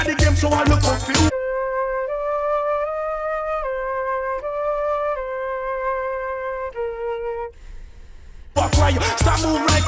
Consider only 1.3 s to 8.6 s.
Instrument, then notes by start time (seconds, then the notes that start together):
flute
1.30 C5
2.07 D5
2.84 D#5
3.62 C5
4.41 D5
5.15 C5
6.74 A#4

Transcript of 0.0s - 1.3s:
the game, so I look up for who